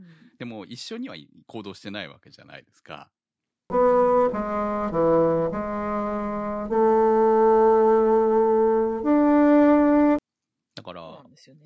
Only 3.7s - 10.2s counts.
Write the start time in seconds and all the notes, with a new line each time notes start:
3.70 B3
4.33 G#3
4.91 E3
5.51 G#3
6.68 A3
9.03 D4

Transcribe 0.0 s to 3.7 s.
うんでも、一緒には行動してないわけじゃないですか。